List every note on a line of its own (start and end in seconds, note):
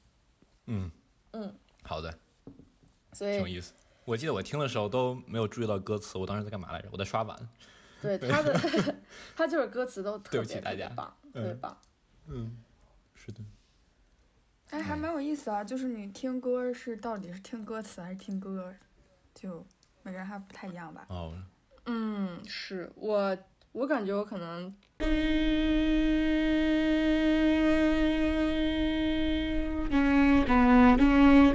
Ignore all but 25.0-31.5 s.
25.00 29.90 D#4
29.90 30.45 C#4
30.47 30.98 B3
30.98 31.53 C#4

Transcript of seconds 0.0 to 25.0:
嗯嗯，好的，所以挺有意思。我记得我听的时候都没有注意到歌词，我当时在干嘛来着？我在刷碗。对他的他就是歌词都特别棒，嗯特别棒。嗯，是的。哎，还蛮有意思啊，就是你听歌是到底是听歌词还是听歌，就每个人还不太一样吧。哦，嗯，是我我感觉我可能